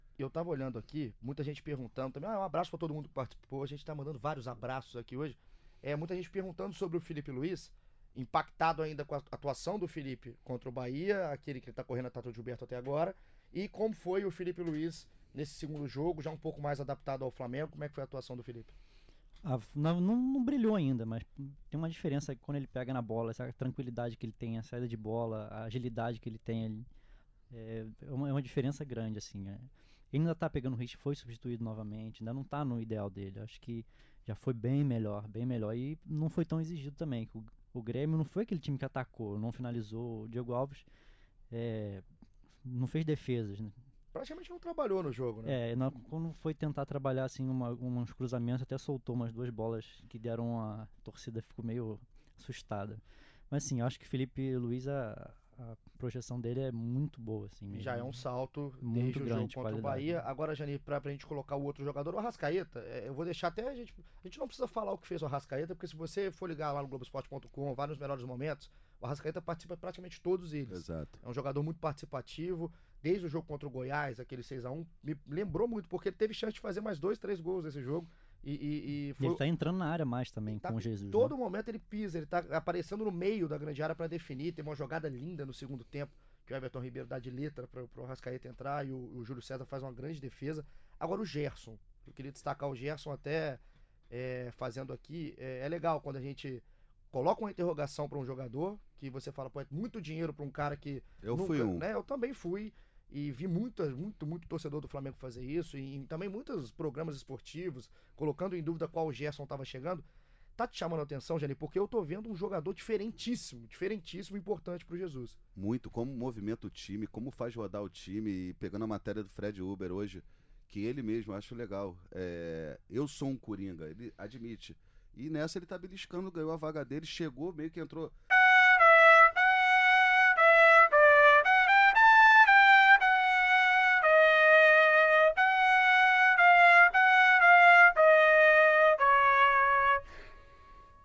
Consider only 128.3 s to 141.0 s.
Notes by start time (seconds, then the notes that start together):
128.30 F#5
128.78 E5
129.36 F#5
130.36 E5
130.91 D5
131.44 F#5
131.67 G5
131.95 A5
132.46 G5
133.00 F#5
134.02 D#5
135.36 F#5
136.37 F5
136.93 F#5
137.40 F5
137.96 D#5
138.98 C#5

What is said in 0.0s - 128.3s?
eu tava olhando aqui, muita gente perguntando também. Ah, um abraço para todo mundo que participou. A gente tá mandando vários abraços aqui hoje. É, muita gente perguntando sobre o Felipe Luiz, impactado ainda com a atuação do Felipe contra o Bahia, aquele que tá correndo a Tato Gilberto até agora, e como foi o Felipe Luiz nesse segundo jogo, já um pouco mais adaptado ao Flamengo. Como é que foi a atuação do Felipe? Ah, não, não, brilhou ainda, mas tem uma diferença quando ele pega na bola, essa tranquilidade que ele tem, a saída de bola, a agilidade que ele tem ali. É, é uma, é uma diferença grande, assim. É. Ele ainda tá pegando ritmo, foi substituído novamente, ainda não tá no ideal dele. Acho que já foi bem melhor, bem melhor. E não foi tão exigido também. O, o Grêmio não foi aquele time que atacou, não finalizou. O Diego Alves é, não fez defesas, né? Praticamente não trabalhou no jogo, né? É, não, quando foi tentar trabalhar assim uma, uns cruzamentos, até soltou umas duas bolas que deram a torcida ficou meio assustada. Mas assim, acho que Felipe Luiz a, a projeção dele é muito boa, assim. Mesmo. Já é um salto muito desde grande, o jogo contra qualidade. o Bahia. Agora, Jani, pra, pra gente colocar o outro jogador, o Arrascaeta, é, eu vou deixar até a gente. A gente não precisa falar o que fez o Arrascaeta, porque se você for ligar lá no Globoesporte.com, vários melhores momentos, o Arrascaeta participa praticamente todos eles. Exato. É um jogador muito participativo. Desde o jogo contra o Goiás, aquele 6 a 1 me lembrou muito, porque ele teve chance de fazer mais dois, três gols nesse jogo. E, e, e foi... Ele tá entrando na área mais também tá, com o Jesus. Todo né? momento ele pisa, ele tá aparecendo no meio da grande área para definir. Tem uma jogada linda no segundo tempo, que o Everton Ribeiro dá de letra para o Rascaeta entrar e o, o, Júlio César faz uma grande defesa. Agora o Gerson. Eu queria destacar o Gerson até é, fazendo aqui. É, é legal quando a gente coloca uma interrogação para um jogador que você fala, pô, é muito dinheiro para um cara que. Eu fui um. Né, eu também fui. E vi muita, muito, muito torcedor do Flamengo fazer isso. E, e também muitos programas esportivos, colocando em dúvida qual o Gerson estava chegando. Tá te chamando a atenção, Jani, porque eu tô vendo um jogador diferentíssimo, diferentíssimo, importante pro Jesus. Muito, como movimenta o time, como faz rodar o time. E pegando a matéria do Fred Uber hoje, que ele mesmo, acho legal. É, eu sou um Coringa, ele admite. E nessa ele tá beliscando, ganhou a vaga dele, chegou, meio que entrou,